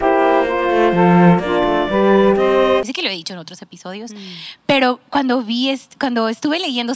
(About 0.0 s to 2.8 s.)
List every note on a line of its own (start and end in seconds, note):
0.00 0.70 A#3
0.00 0.46 E4
0.00 0.44 G4
0.00 1.40 C5
0.44 0.92 F4
0.44 1.40 F4
0.70 0.92 A3
0.92 1.39 F3
0.92 1.42 A4
1.39 1.62 A#3
1.39 1.91 D4
1.39 1.89 F4
1.39 2.34 D5
1.63 1.87 A3
1.89 2.36 G3
1.89 2.83 G4
1.89 2.36 B4
2.36 2.83 C4
2.36 2.83 C5
2.36 2.83 D#5